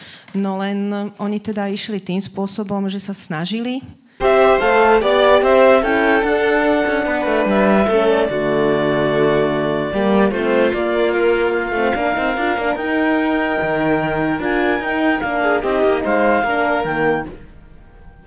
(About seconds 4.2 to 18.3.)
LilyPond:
<<
  \new Staff \with { instrumentName = "clarinet" } { \time 4/4 \tempo 4 = 147 e''4 f''4 d''4 e''4 | g''4 fis''2. | e''4. d''2~ d''8~ | d''2. c''4 |
d''4 ais'4 f''2~ | f''4 g''2.~ | g''4 gis''4 g''4 f''4 | dis''4 f''2 g''4 | }
  \new Staff \with { instrumentName = "violin" } { \time 4/4 c''2 d''4 c''4 | a'2. b'4~ | b'4 a'4 fis'2~ | fis'2 g'4 f'4~ |
f'2. ais'4~ | ais'1~ | ais'2.~ ais'8 gis'8 | g'4 c''4 ais'2 | }
  \new Staff \with { instrumentName = "horn" } { \time 4/4 g'4 a'4 g'2 | e'4 d'2.~ | d'4 cis'4 a2~ | a2 ais4 c'4 |
ais2~ ais8 c'8 d'8 dis'8 | f'8 d'8 dis'2.~ | dis'4 f'4 dis'4 d'4 | dis'2 d'4 ais4 | }
  \new Staff \with { instrumentName = "cello" } { \time 4/4 c'4 a4 b4 c'4 | cis'4 d'4. cis'8 b8 a8 | g4 a4 d2~ | d2 g4 a4 |
ais2~ ais8 a8 ais8 c'8 | d'8 ais8 dis'2 dis4~ | dis4 d'4 dis'4 ais4 | c'8 ais8 gis4 ais4 dis4 | }
>>